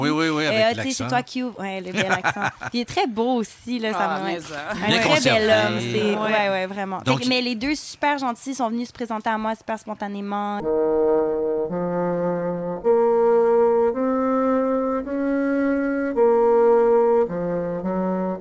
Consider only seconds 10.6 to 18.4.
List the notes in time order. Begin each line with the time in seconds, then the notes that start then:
10.60 D#3
11.69 F3
12.83 A#3
13.92 C4
15.04 C#4
16.15 A#3
17.28 F3
17.82 F#3